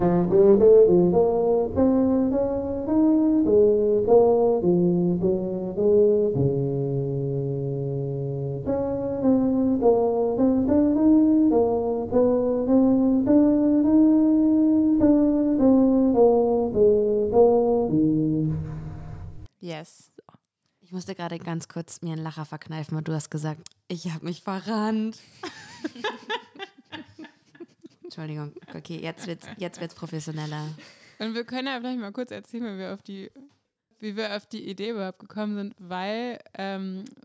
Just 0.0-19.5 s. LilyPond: \new Staff \with { instrumentName = "tuba" } { \time 4/4 \tempo 4 = 104 f8 g8 a8 f8 ais4 c'4 | cis'4 dis'4 gis4 ais4 | f4 fis4 gis4 cis4~ | cis2. cis'4 |
c'4 ais4 c'8 d'8 dis'4 | ais4 b4 c'4 d'4 | dis'2 d'4 c'4 | ais4 gis4 ais4 dis4 | }